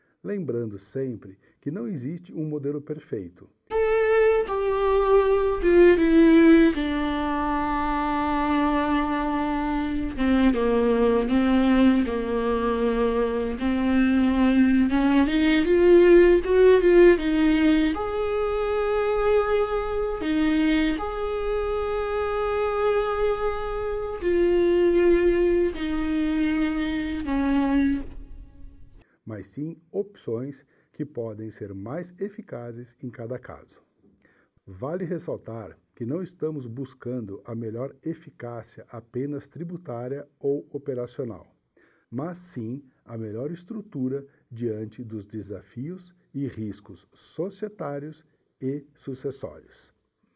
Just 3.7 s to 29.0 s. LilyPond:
\new Staff \with { instrumentName = "viola" } { \time 4/4 \tempo 4 = 79 a'4 g'4. f'8 e'4 | d'1~ | d'8 c'8 ais4 c'4 ais4~ | ais4 c'4.~ c'16 cis'8 dis'8 f'16~ |
f'8. fis'8 f'8 dis'4 gis'4~ gis'16~ | gis'4.~ gis'16 dis'4 gis'4~ gis'16~ | gis'2. f'4~ | f'4 dis'2 cis'4 | }